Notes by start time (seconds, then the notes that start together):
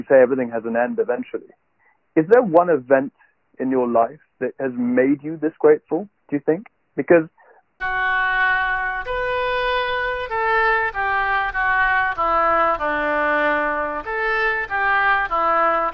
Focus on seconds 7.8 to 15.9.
7.80 F#4
9.05 B4
10.29 A4
10.93 G4
11.52 F#4
12.16 E4
12.78 D4
14.05 A4
14.69 G4
15.29 E4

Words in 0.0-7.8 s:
say, everything has an end eventually. Is there one event in your life that has made you this grateful, do you think? Because